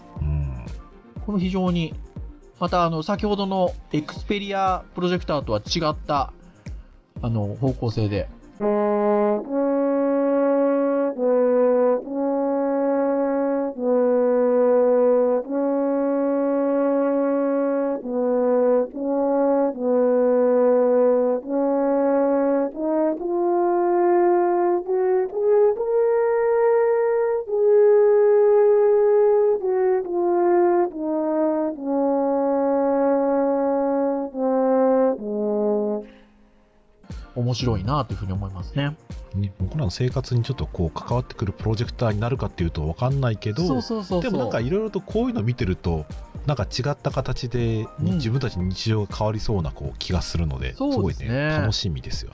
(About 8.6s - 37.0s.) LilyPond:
\new Staff \with { instrumentName = "horn" } { \time 4/4 \tempo 4 = 70 gis4 cis'2 b4 | cis'2 b2 | cis'2. b4 | cis'4 b2 cis'4~ |
cis'8 dis'8 f'2 fis'8 gis'8 | ais'2 gis'2~ | gis'8 fis'8 f'4 dis'4 cis'4~ | cis'2 c'4 gis4 | }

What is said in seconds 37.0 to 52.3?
面白いなというふうに思いますね。ね僕らの生活にちょっとこう関わってくるプロジェクターになるかっていうと分かんないけどそうそうそうそう。でもなんかいろいろとこういうの見てるとなんか違った形で、にうん自分たちの日常が変わりそうなこう気がするので、すねごいね楽しみですよ。